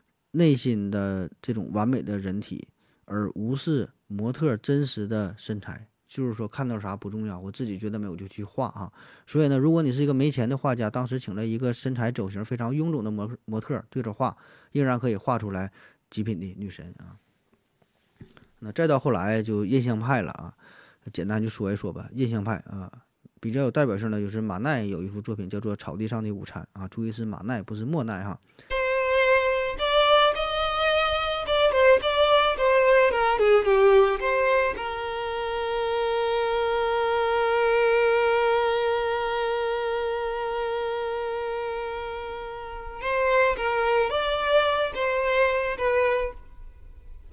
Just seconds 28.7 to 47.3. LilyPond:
\new Staff \with { instrumentName = "violin" } { \time 4/4 \tempo 4 = 109 c''2 d''4 dis''4~ | dis''4 d''8 c''8 d''4 c''4 | ais'8 gis'8 g'4 c''4 ais'4~ | ais'1~ |
ais'1~ | ais'1~ | ais'2 c''4 ais'4 | d''4. c''4. b'4 | }